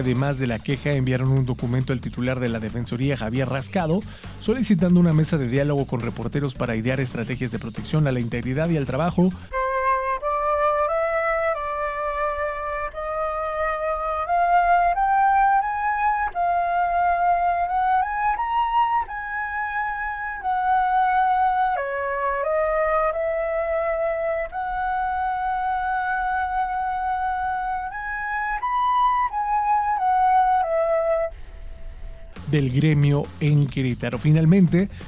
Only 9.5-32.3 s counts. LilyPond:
\new Staff \with { instrumentName = "flute" } { \time 4/4 \tempo 4 = 88 c''4 d''4 e''4 d''4~ | d''4 dis''2 f''4 | g''4 gis''4 f''2 | fis''8 gis''8 ais''4 gis''2 |
fis''2 cis''4 dis''4 | e''2 fis''2~ | fis''2. gis''4 | b''4 gis''4 fis''4 e''4 | }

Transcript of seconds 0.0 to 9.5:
además de la queja enviaron un documento al titular de la Defensoría, Javier Rascado, solicitando una mesa de diálogo con reporteros para idear estrategias de protección a la integridad y al trabajo